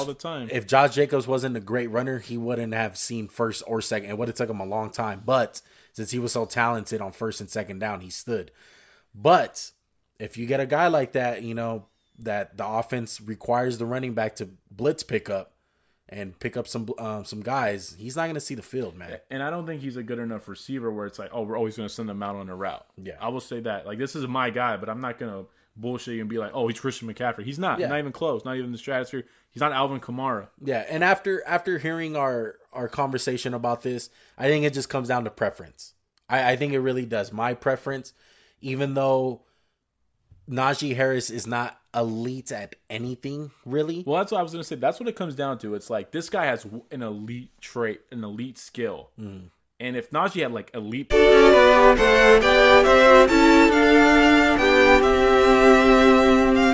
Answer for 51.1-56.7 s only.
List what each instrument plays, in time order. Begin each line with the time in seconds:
51.10 cello D4, viola F#4, violin A4 D5
51.32 cello C#4
51.51 cello B3, violin B4
51.74 viola G4
51.96 cello A3, viola A4, violin C5 F#5
52.40 cello B3, viola G4, violin D5 G5
52.83 cello C4, violin C5 E5
53.05 viola F#4
53.27 cello C#4, viola E4, violin A4 A5
53.68 cello D4, viola D4, violin F5
54.57 cello B3, violin G4 G5
55.00 cello C4, viola C4, violin E5
56.54 violin F5